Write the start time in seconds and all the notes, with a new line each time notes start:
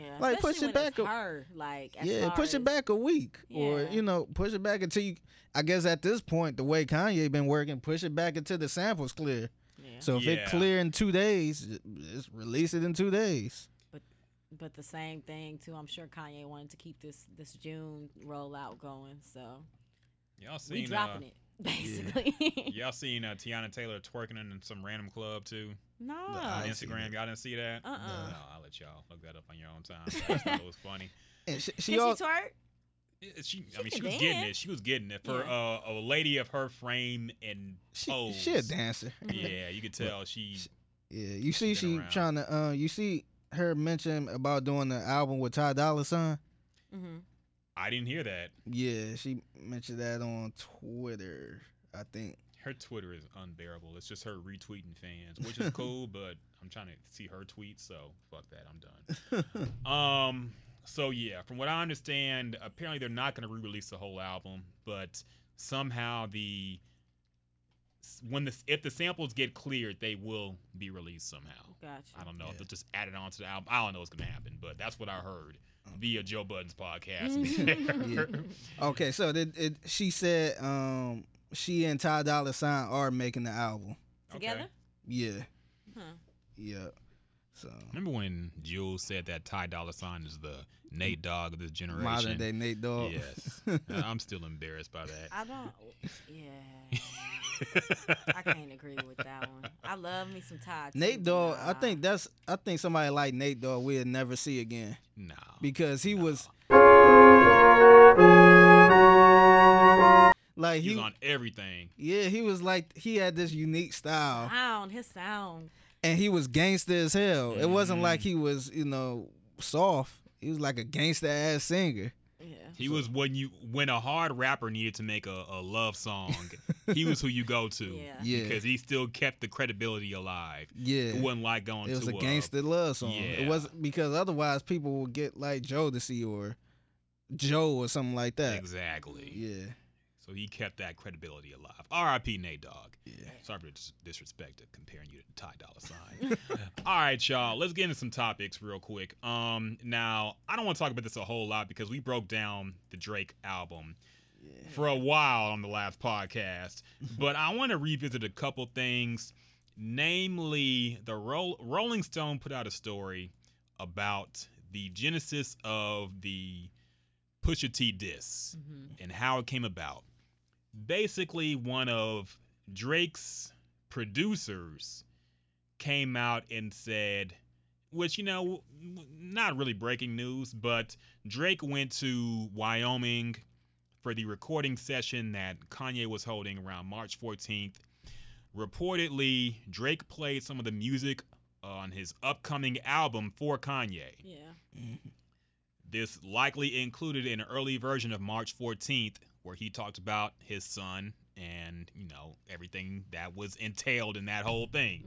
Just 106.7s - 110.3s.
106.70 C#4 F4 G#4 C#5
107.07 C4
107.44 A#3 A#4
107.79 F#4
108.16 F3 G#4 C#5 G#5
108.88 F#3 F#4 A#5
110.00 F4